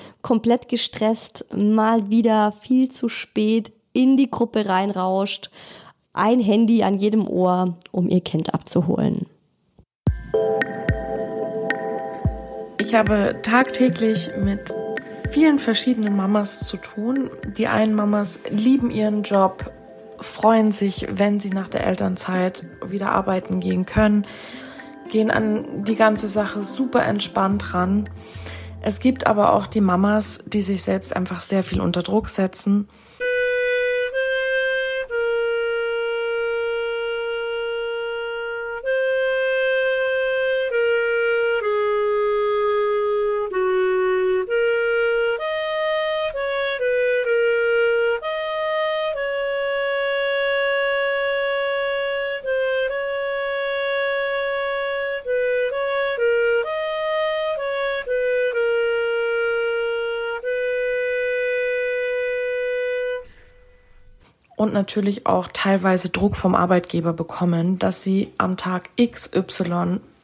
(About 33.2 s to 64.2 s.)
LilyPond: \new Staff \with { instrumentName = "clarinet" } { \time 4/4 \tempo 4 = 64 b'4 c''4 ais'2~ | ais'2 c''2 | ais'4 gis'2 fis'4 | ais'4 dis''4 cis''8 b'8 ais'4 |
dis''4 cis''2.~ | cis''8 c''8 cis''2~ cis''8 b'8 | cis''8 ais'8 dis''4 cis''8 b'8 ais'4~ | ais'4 b'2. | }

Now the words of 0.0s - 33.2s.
komplett gestresst, mal wieder viel zu spät in die Gruppe reinrauscht, ein Handy an jedem Ohr, um ihr Kind abzuholen. Ich habe tagtäglich mit vielen verschiedenen Mamas zu tun. Die einen Mamas lieben ihren Job, freuen sich, wenn sie nach der Elternzeit wieder arbeiten gehen können, gehen an die ganze Sache super entspannt ran. Es gibt aber auch die Mamas, die sich selbst einfach sehr viel unter Druck setzen